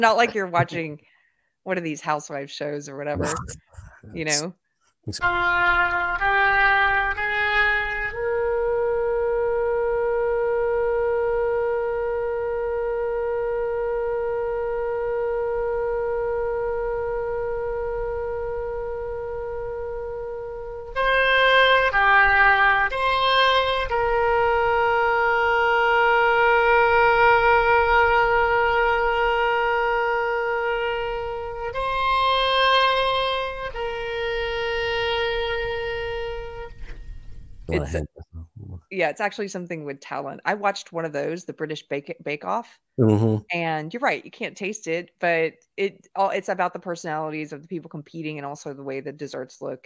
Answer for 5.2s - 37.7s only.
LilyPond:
\new Staff \with { instrumentName = "oboe" } { \time 4/4 \tempo 4 = 61 f'4 g'4 gis'4 ais'4~ | ais'1~ | ais'1~ | ais'1 |
c''4 g'4 c''4 ais'4~ | ais'1~ | ais'2. c''4~ | c''4 ais'2. | }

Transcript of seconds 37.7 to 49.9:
me want It's- Yeah, it's actually something with talent. I watched one of those, the British Bake Bake Off, Mhm. and you're right, you can't taste it, but it all it's about the personalities of the people competing and also the way the desserts look